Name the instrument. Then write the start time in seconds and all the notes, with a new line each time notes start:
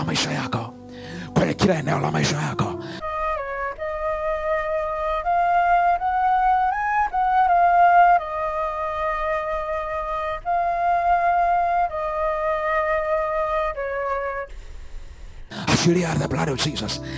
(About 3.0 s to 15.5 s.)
flute
3.00 D#5
3.36 C#5
3.77 D#5
5.24 F5
5.98 F#5
6.71 G#5
7.11 F#5
7.47 F5
8.18 D#5
10.44 F5
11.89 D#5
13.74 C#5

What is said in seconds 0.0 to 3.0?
maisha yako kwenye kila eneo la maisha yako